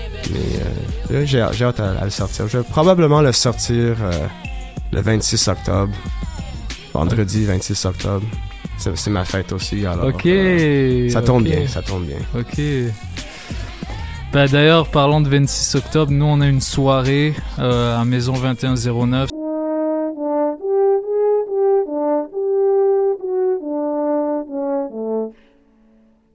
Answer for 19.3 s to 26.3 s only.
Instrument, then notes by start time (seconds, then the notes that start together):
horn
19.30 D#4
20.15 D4
20.59 G4
21.02 G#4
21.47 G4
21.85 D4
22.32 G4
23.19 F#4
23.60 D4
24.46 C#4
24.89 A3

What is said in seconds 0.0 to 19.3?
Mais euh, là, j'ai j'ai hâte à, à le sortir. Je vais probablement le sortir euh, le 26 octobre, vendredi 26 octobre. C'est ma fête aussi, alors. Ok. euh, ça tombe bien, ça tombe bien. Ok. Bah d'ailleurs, parlant de 26 octobre, nous on a une soirée euh, à Maison 2109,